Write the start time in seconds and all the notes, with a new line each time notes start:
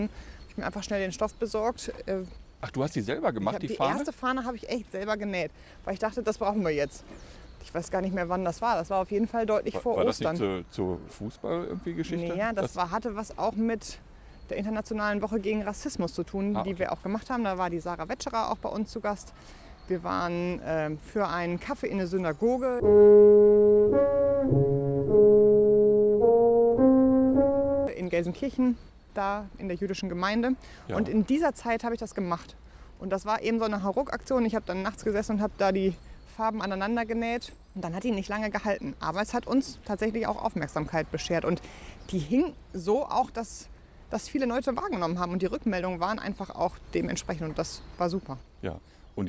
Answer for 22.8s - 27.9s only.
22.82 G#3
23.91 C#4
24.50 C#3
25.08 G#3
26.20 A#3
26.77 C4
27.34 C#4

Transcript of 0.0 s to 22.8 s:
hab ich mir einfach schnell den Stoff besorgt. Äh, Ach, du hast die selber gemacht, die, die Fahne? erste Fahne habe ich echt selber genäht, weil ich dachte, das brauchen wir jetzt. Ich weiß gar nicht mehr, wann das war. Das war auf jeden Fall deutlich war, vor war das Ostern. nicht zur, zur Fußball irgendwie Geschichte? Nee, ja, das, war, hatte was auch mit der Internationalen Woche gegen Rassismus zu tun, Ah, die okay. wir auch gemacht haben. Da war die Sarah Wetscherer auch bei uns zu Gast. Wir waren ähm, für einen Kaffee in der Synagoge